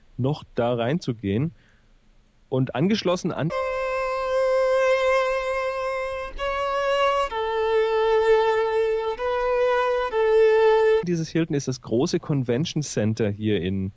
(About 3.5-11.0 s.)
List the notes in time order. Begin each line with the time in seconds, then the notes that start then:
3.50 C5
6.38 C#5
7.29 A4
9.17 B4
10.11 A4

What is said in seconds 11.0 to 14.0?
dieses Hilton ist das große Convention Center hier in